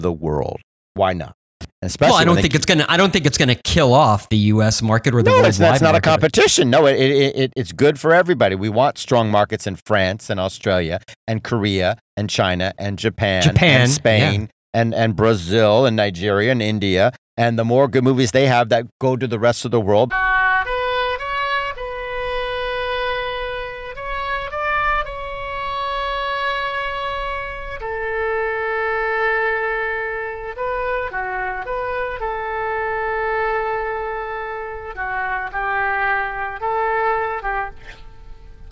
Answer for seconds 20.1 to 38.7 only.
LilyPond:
\new Staff \with { instrumentName = "oboe" } { \time 4/4 \tempo 4 = 109 fis'4 b'4 cis''4 b'4~ | b'2. cis''4 | d''4 cis''2.~ | cis''2 a'2~ |
a'2. b'4 | fis'4 b'4 a'2~ | a'2. fis'4 | g'2 a'4. g'8 | }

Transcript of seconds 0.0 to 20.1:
the world. Why not? Especially well, I don't think it's gonna. I don't think it's gonna kill off the U.S. market or the no, it's, that's not market. a competition. No, it, it, it, it's good for everybody. We want strong markets in France and Australia and Korea and China and Japan, Japan and Spain yeah. and and Brazil and Nigeria and India. And the more good movies they have that go to the rest of the world,